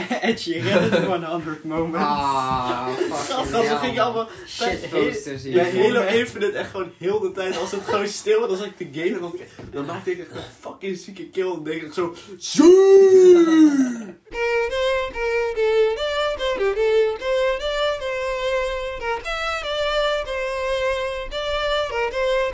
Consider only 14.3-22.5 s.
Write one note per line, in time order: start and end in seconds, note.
14.33 14.69 A#4
14.69 15.10 C5
15.13 15.54 A#4
15.55 15.96 A4
15.96 16.37 D5
16.38 16.58 C5
16.58 16.75 G4
16.75 17.16 A4
17.20 17.59 C5
17.59 17.99 D5
17.99 18.99 C5
18.99 19.20 A#4
19.24 19.63 E5
19.63 20.24 D5
20.25 21.28 C5
21.31 21.90 D5
21.90 22.10 A#4
22.11 22.52 C5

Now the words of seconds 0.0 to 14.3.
edgy. Reddit 100 moment. Ah, fuck. Gasten, we gingen allemaal Shitposters hier. Halo Infinite echt gewoon heel de tijd, als het gewoon stil was, zat ik te gamen, dan, dan maakte ik echt een fucking zieke kill, en denk ik zo, Zoom!